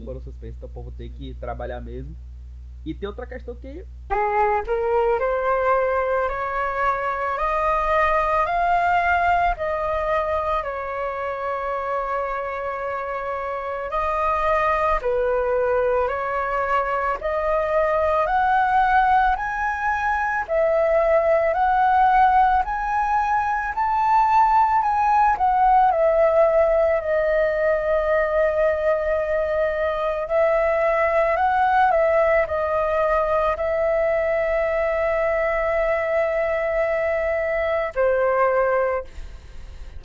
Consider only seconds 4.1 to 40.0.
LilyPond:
\new Staff \with { instrumentName = "flute" } { \time 4/4 \tempo 4 = 55 gis'8 ais'8 c''4 cis''4 dis''4 | f''4 dis''4 cis''2~ | cis''4 dis''4 b'4 cis''4 | dis''4 fis''4 gis''4 e''4 |
fis''4 gis''4 a''4 gis''8 fis''8 | e''4 dis''2. | e''4 fis''8 e''8 dis''4 e''4~ | e''2. c''4 | }